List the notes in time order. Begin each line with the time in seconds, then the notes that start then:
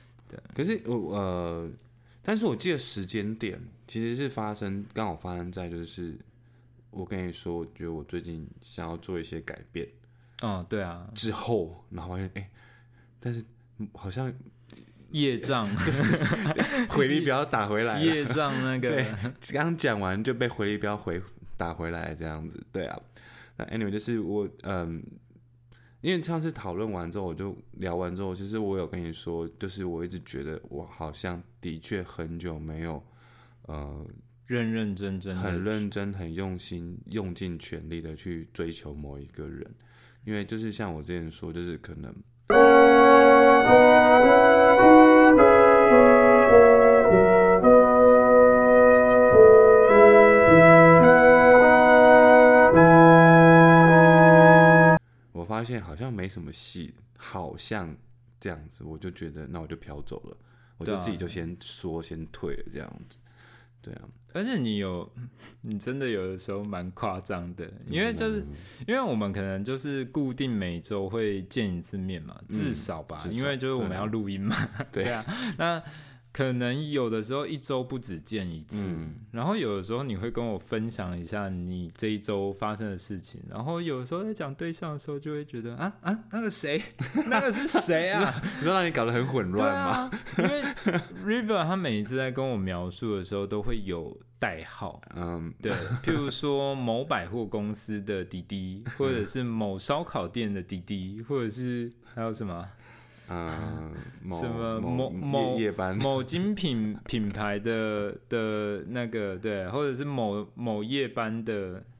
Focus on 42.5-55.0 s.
42.50 A#3 C#4 C#5 F#5
43.64 B3 D#4 B4
44.21 C#4 E4
44.78 D#4 F#4
45.36 C#4 G#4 E5
45.89 B3 C#5
46.49 A#3 F#4
47.04 F#3 A#4
47.62 B3 B4 D#5
49.32 A3
49.87 G#3 E4 E5
50.47 E3
50.99 B3 F#5
51.61 D#4
52.71 E3 E4 G#5
53.87 D#4